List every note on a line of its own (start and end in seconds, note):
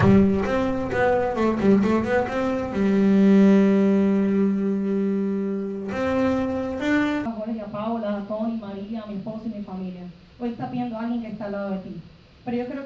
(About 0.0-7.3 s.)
0.00 0.44 G3
0.45 0.90 C4
0.92 1.36 B3
1.36 1.58 A3
1.60 1.82 G3
1.83 2.04 A3
2.04 2.27 B3
2.28 2.72 C4
2.72 5.90 G3
5.91 6.80 C4
6.80 7.25 D4